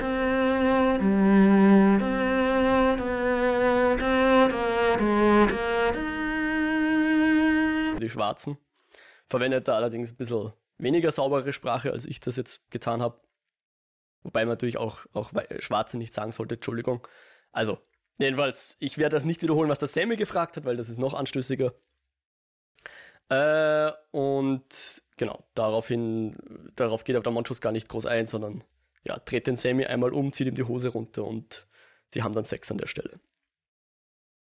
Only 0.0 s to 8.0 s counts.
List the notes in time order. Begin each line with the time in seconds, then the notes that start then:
0.00 C4
0.99 G3
2.00 C4
2.98 B3
4.00 C4
4.50 A#3
4.98 G#3
5.50 A#3
5.93 D#4